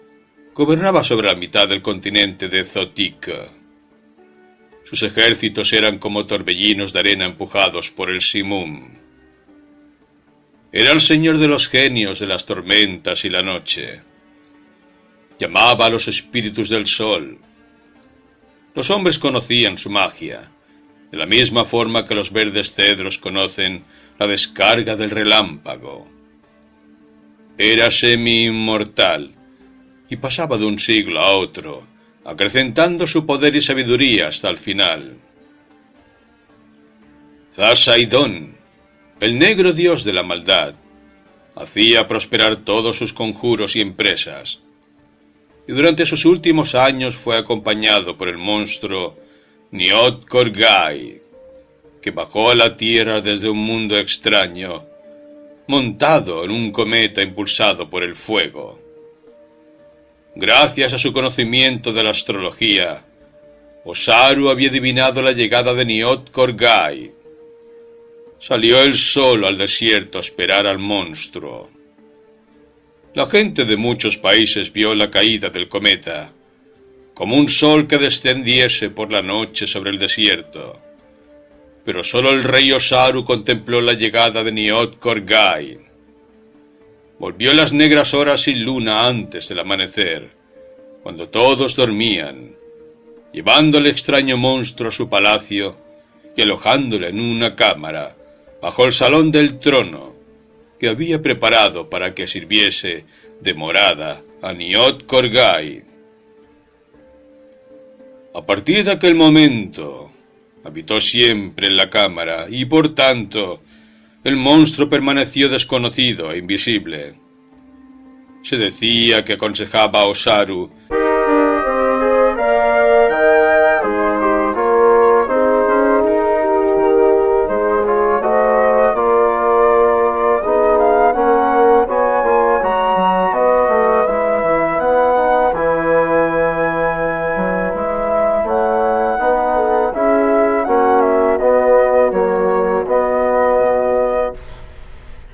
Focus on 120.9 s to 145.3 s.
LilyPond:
<<
  \new Staff \with { instrumentName = "flute" } { \time 4/4 \tempo 4 = 82 dis''2 f''4 g''4 | c''4 cis''4 c''4 ais'4~ | ais'4 c''8 cis''8 dis''4 d''4~ | d''4 dis''8 f''8 fis''4 gis''4 |
ais''4 dis''4 e''4 fis''4 | gis''2. e''4 | fis''2 e''4 fis''8 e''8 | dis''4 cis''4 dis''2 | }
  \new Staff \with { instrumentName = "horn" } { \time 4/4 ais'4 c''4 d''4 dis''4 | dis'4 ais'4 gis'4. g'8~ | g'4 gis'4 c''4 ais'4~ | ais'4 gis'4 ais'4 cis''4~ |
cis''4 b'2.~ | b'1 | cis''4 b'8 a'8 gis'4 fis'4~ | fis'1 | }
  \new Staff \with { instrumentName = "trombone" } { \time 4/4 g'4. gis'8 ais'2 | gis'8 g'8 f'4 dis'2~ | dis'4. f'8 fis'4 f'4~ | f'4 dis'4 cis'4 fis'8 f'8 |
fis'2 e'4. dis'8 | e'1~ | e'4 dis'4 e'4 cis'4 | b4 fis4 b2 | }
  \new Staff \with { instrumentName = "bassoon" } { \time 4/4 dis'8 d'8 c'4 ais4 dis4 | gis4 ais4 c'8 cis'8 dis'4 | dis4 gis4 a4 ais4~ | ais4 b4 ais4 b8 ais8 |
gis8 fis8 b8 a8 gis8 e8 b4 | e2~ e8 fis8 gis4 | a4 b4 cis'4 ais4 | b4 ais4 b4 b,4 | }
>>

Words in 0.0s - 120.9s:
Gobernaba sobre la mitad del continente de Zotica sus ejércitos eran como torbellinos de arena empujados por el Simum. Era el señor de los genios de las tormentas y la noche. Llamaba a los espíritus del sol. Los hombres conocían su magia, de la misma forma que los verdes cedros conocen la descarga del relámpago. Era semi-inmortal y pasaba de un siglo a otro, acrecentando su poder y sabiduría hasta el final. Zasaidón, el negro dios de la maldad, hacía prosperar todos sus conjuros y empresas, y durante sus últimos años fue acompañado por el monstruo Niot Korgai, que bajó a la tierra desde un mundo extraño, montado en un cometa impulsado por el fuego. Gracias a su conocimiento de la astrología, Osaru había adivinado la llegada de Niot Korgai. Salió él solo al desierto a esperar al monstruo. La gente de muchos países vio la caída del cometa, como un sol que descendiese por la noche sobre el desierto. Pero solo el rey Osaru contempló la llegada de Niot Korgai. Volvió las negras horas sin luna antes del amanecer, cuando todos dormían, llevando el extraño monstruo a su palacio y alojándole en una cámara bajo el salón del trono que había preparado para que sirviese de morada a Niot Korgai. A partir de aquel momento, habitó siempre en la cámara y por tanto el monstruo permaneció desconocido e invisible. Se decía que aconsejaba a Osaru